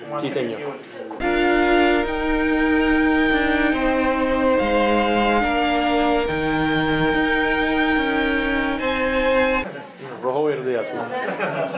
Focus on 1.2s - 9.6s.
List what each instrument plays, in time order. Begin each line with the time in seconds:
1.20 cello D4, viola F4, violin A#4 F5
2.03 cello D#4, viola D#4, violin G5
3.31 cello D4
3.72 cello C4, violin C5
4.58 cello G#3, violin F5
5.40 cello A#3, viola D4, violin A#4
6.27 cello D#3, viola D#4, violin G5
7.13 cello D#4
7.96 cello C#4
8.78 cello C4, violin C5 G#5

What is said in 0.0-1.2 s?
sí señor.